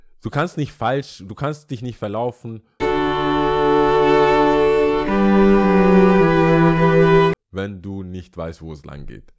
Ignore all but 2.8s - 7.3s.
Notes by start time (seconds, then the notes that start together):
2.80 D3 D4 F#4 A4
5.06 G3 G4 B4
5.63 F#3
6.19 E3 E4
6.76 G4 B4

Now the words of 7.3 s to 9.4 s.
wenn du nicht weißt, wo es lang geht.